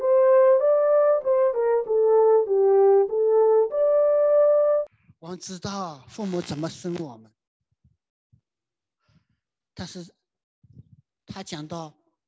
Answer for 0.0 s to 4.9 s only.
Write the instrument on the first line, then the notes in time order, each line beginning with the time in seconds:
horn
0.00 C5
0.60 D5
1.23 C5
1.54 A#4
1.86 A4
2.46 G4
3.08 A4
3.70 D5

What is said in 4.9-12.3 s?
我们知道父母怎么生我们。但是，他讲到